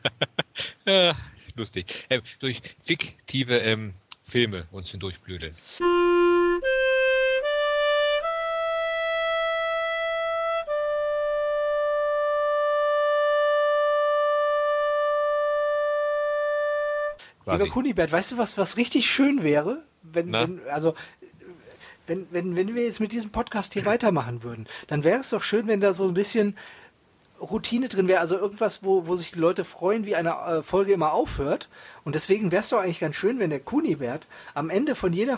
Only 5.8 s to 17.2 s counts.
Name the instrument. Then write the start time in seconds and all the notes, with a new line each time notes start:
clarinet
5.80 F4
6.61 C5
7.42 D5
8.21 E5
10.66 D5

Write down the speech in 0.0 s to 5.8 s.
ja, lustig, ähm, durch fiktive ähm, Filme uns hindurchblödeln.